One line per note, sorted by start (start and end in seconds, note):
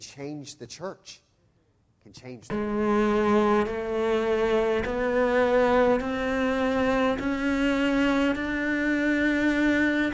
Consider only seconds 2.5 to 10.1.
2.50 3.66 G#3
3.66 4.84 A3
4.84 6.00 B3
6.00 7.17 C4
7.18 8.35 C#4
8.35 10.11 D4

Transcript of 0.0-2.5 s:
change the church, can change